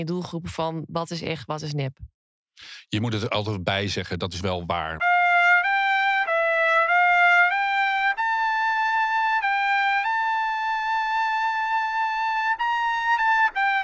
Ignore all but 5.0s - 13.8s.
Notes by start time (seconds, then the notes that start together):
5.00 F5
5.63 G5
6.26 E5
6.87 F5
7.50 G5
8.17 A5
9.42 G5
10.04 A5
12.58 A#5
13.18 A5
13.54 G5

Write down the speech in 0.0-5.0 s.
doelgroepen van wat is echt, wat is nep. Je moet het er altijd bij zeggen, dat is wel waar.